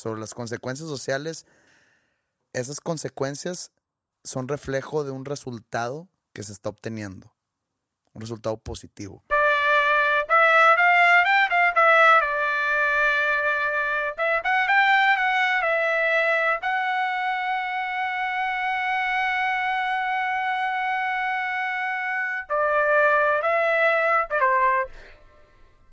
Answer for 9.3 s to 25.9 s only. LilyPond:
\new Staff \with { instrumentName = "trumpet" } { \time 4/4 \tempo 4 = 123 d''2 e''4 f''4 | g''8 f''8 e''4 d''2~ | d''2 e''8 fis''8 g''4 | fis''4 e''2 fis''4~ |
fis''1~ | fis''1~ | fis''2. d''4~ | d''4 e''4.~ e''16 d''16 c''4 | }